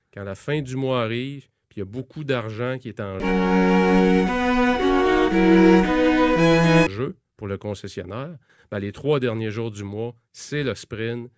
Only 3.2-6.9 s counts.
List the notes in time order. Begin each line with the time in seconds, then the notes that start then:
3.20 F#3 C#4 A#4 F#5
4.26 B3 B4
4.78 A#3 C#4 F#4
5.04 D#4
5.31 F#3 E4 A#4
5.83 B3 D#4 B4
6.35 E3 E4 G#5
6.62 D#4